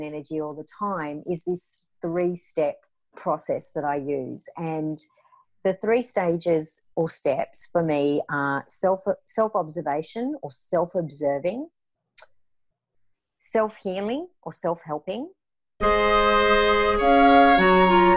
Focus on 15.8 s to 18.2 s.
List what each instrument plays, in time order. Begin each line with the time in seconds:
15.80 bassoon G#3, clarinet G#4, oboe C5, flute D#5
16.97 bassoon C#4, oboe C#5, flute F5
17.56 bassoon F#3, clarinet F#4, flute A#5
17.87 clarinet F4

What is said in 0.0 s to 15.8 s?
energy all the time is this three step process that I use and the three stages or steps for me are self self observation or self observing, self healing or self helping,